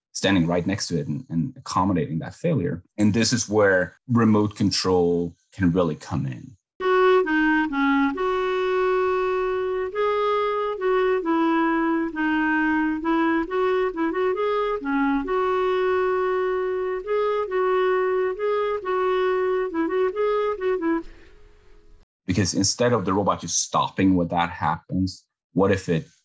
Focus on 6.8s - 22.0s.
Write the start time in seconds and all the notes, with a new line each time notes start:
6.80 F#4
7.24 D#4
7.68 C#4
8.13 F#4
9.92 G#4
10.77 F#4
11.21 E4
12.12 D#4
13.00 E4
13.47 F#4
13.93 E4
14.11 F#4
14.34 G#4
14.80 C#4
15.24 F#4
17.03 G#4
17.47 F#4
18.35 G#4
18.82 F#4
19.70 E4
19.87 F#4
20.12 G#4
20.57 F#4
20.77 E4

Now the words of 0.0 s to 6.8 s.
standing right next to it and, and accommodating that failure. And this is where remote control can really come in